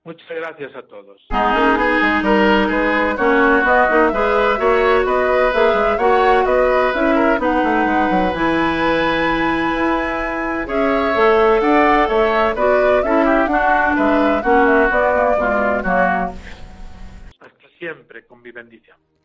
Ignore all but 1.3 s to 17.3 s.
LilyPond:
<<
  \new Staff \with { instrumentName = "flute" } { \time 4/4 \tempo 4 = 128 gis'2 ais'4 b'4 | cis''4 dis''4 e''2 | dis''4 e''4 fis''4 dis''4 | e''4 fis''2 gis''4~ |
gis''1 | e''2 fis''4 e''4 | d''4 e''4 fis''4 e''4 | fis''8 e''8 d''2 cis''4 | }
  \new Staff \with { instrumentName = "oboe" } { \time 4/4 dis'4 gis'4 ais'4 gis'4 | fis'2 b'4 cis''4 | b'2 cis''4 b'4~ | b'8 ais'8 b'2.~ |
b'1 | cis''2 d''4 cis''4 | b'4 a'8 g'8 fis'4 b'4 | fis'2 f'4 fis'4 | }
  \new Staff \with { instrumentName = "clarinet" } { \time 4/4 b8 cis'8 dis'2. | cis'4 b8 dis'8 gis'4 fis'4~ | fis'4 gis'4 fis'2 | e'4 dis'2 e'4~ |
e'1 | gis'4 a'2. | fis'4 e'4 d'2 | cis'4 b8 ais8 gis4 ais4 | }
  \new Staff \with { instrumentName = "bassoon" } { \time 4/4 gis8 ais8 b8 gis8 g4 gis4 | ais4 b8 ais8 gis4 ais4 | b4 ais8 gis8 ais4 b4 | cis'4 b8 a8 gis8 fis8 e4~ |
e2 e'2 | cis'4 a4 d'4 a4 | b4 cis'4 d'4 gis4 | ais4 b4 b,4 fis4 | }
>>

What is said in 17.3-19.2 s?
Hasta siempre con mi bendición.